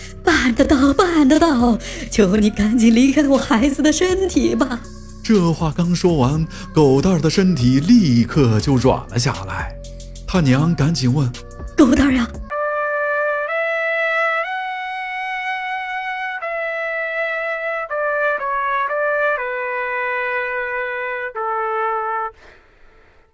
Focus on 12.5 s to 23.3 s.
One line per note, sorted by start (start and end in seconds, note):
12.50 13.47 D5
13.47 14.43 E5
14.43 16.40 F#5
16.41 17.88 E5
17.89 18.38 D5
18.38 18.88 C#5
18.88 19.37 D5
19.37 21.33 B4
21.35 22.33 A4